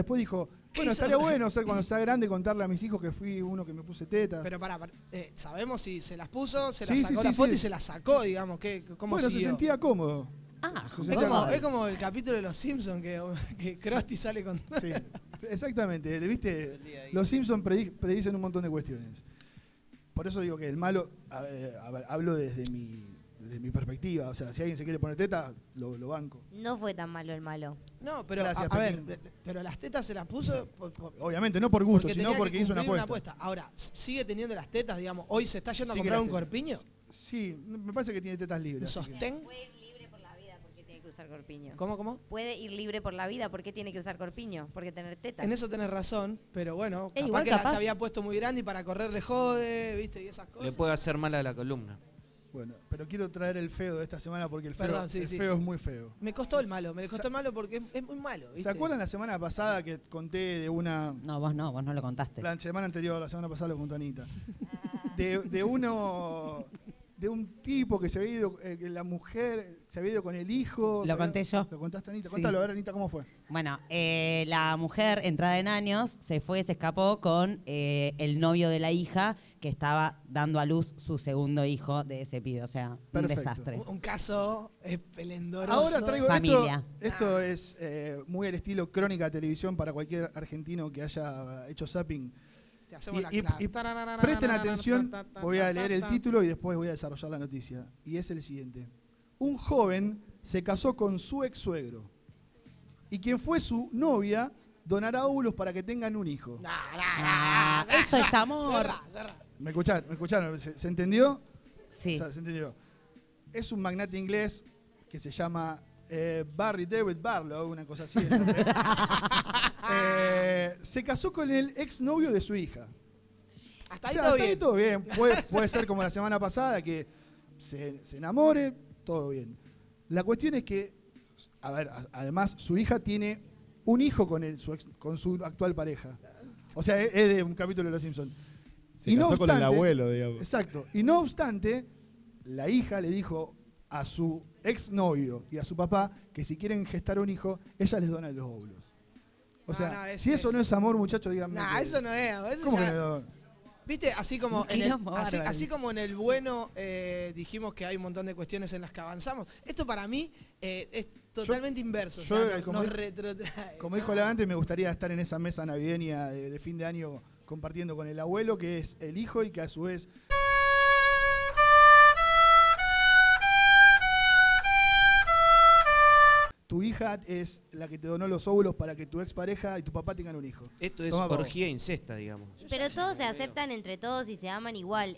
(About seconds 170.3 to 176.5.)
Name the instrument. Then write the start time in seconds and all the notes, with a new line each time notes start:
oboe
170.30 C#5
171.56 D5
172.15 E5
172.77 F#5
173.40 G5
174.00 F#5
174.63 G5
175.26 E5
175.84 D5